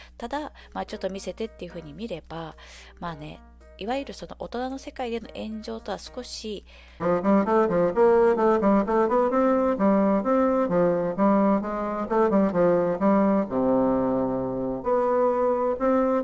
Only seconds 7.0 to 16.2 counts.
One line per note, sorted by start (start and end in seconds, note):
7.00 7.21 F3
7.22 7.45 G3
7.45 7.68 A3
7.69 7.92 F3
7.94 8.36 A#3
8.36 8.59 A3
8.60 8.84 G3
8.86 9.08 A3
9.08 9.30 B3
9.30 9.76 C4
9.78 10.23 G3
10.23 10.68 C4
10.68 11.14 F3
11.16 11.61 G3
11.61 12.07 G#3
12.09 12.30 A3
12.30 12.52 G3
12.52 12.98 F3
12.99 13.45 G3
13.49 14.83 C3
14.83 15.75 B3
15.79 16.23 C4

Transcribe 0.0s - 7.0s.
ただ、まあちょっと見せてっていうふうに見れば、まあね、いわゆるその大人の世界での炎上とは少し、